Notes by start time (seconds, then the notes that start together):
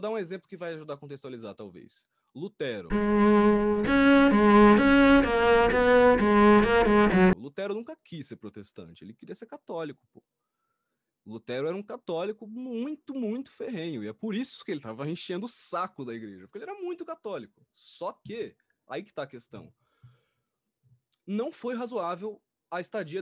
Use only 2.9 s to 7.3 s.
2.91 G#3
3.87 C#4
4.31 G#3
4.77 C#4
5.23 A#3
5.71 B3
6.19 G#3
6.63 A#3
6.85 G#3
7.13 F#3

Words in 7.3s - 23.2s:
Lutero nunca quis ser protestante, ele queria ser católico, pô. Lutero era um católico muito, muito ferrenho, e é por isso que ele estava enchendo o saco da igreja, porque ele era muito católico. Só que, aí que está a questão não foi razoável a estadia